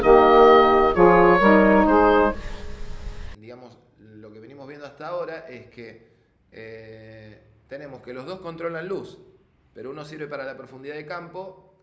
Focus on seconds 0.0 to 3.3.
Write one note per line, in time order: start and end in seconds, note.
0.00 0.95 D#3
0.00 0.92 A#3
0.00 0.93 G4
0.00 0.94 D#5
0.93 1.40 F3
0.93 1.39 F4
0.93 1.38 G#4
0.93 1.86 C#5
1.38 1.86 G3
1.38 2.34 D#4
1.38 1.84 A#4
1.86 2.32 G#3
1.86 2.32 G#4
1.86 2.32 C5